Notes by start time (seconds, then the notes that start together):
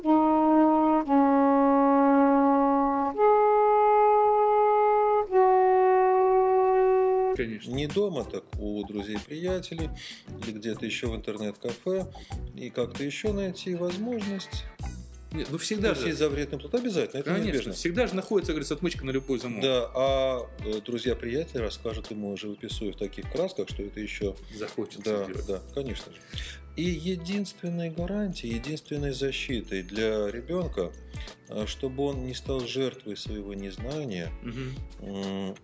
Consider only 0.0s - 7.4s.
0.00 D#4
1.03 C#4
3.13 G#4
5.26 F#4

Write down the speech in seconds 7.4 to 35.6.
Конечно. Не дома, так у друзей-приятелей или где-то еще в интернет-кафе, и как-то еще найти возможность нет, ну всегда же. запретный плод обязательно, это Конечно, неизбежно. всегда же находится, говорится, отмычка на любой замок. Да, а э, друзья-приятели расскажут ему, живописуя в таких красках, что это еще... Захочется да, делать. Да, конечно же. И единственной гарантией, единственной защитой для ребенка, э, чтобы он не стал жертвой своего незнания, угу.